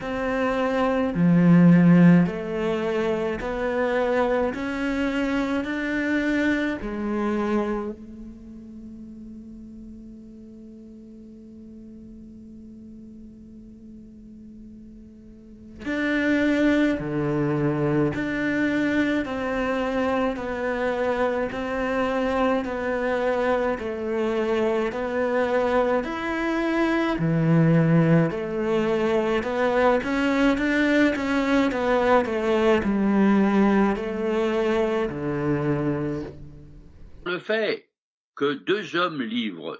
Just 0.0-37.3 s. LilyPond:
\new Staff \with { instrumentName = "cello" } { \time 4/4 \tempo 4 = 53 c'4 f4 a4 b4 | cis'4 d'4 gis4 a4~ | a1~ | a2 d'4 d4 |
d'4 c'4 b4 c'4 | b4 a4 b4 e'4 | e4 a4 b8 cis'8 d'8 cis'8 | b8 a8 g4 a4 d4 | }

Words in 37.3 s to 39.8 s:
le fait que deux hommes livrent